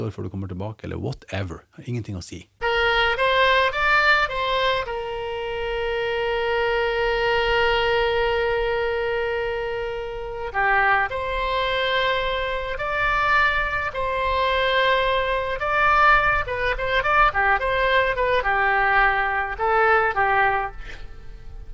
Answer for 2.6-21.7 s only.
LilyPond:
\new Staff \with { instrumentName = "oboe" } { \time 4/4 \tempo 4 = 106 ais'4 c''4 d''4 c''4 | ais'1~ | ais'1~ | ais'2 g'4 c''4~ |
c''2 d''2 | c''2. d''4~ | d''8 b'8 c''8 d''8 g'8 c''4 b'8 | g'2 a'4 g'4 | }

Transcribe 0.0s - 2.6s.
år før du kommer tilbake, eller whatever. Ingenting å si.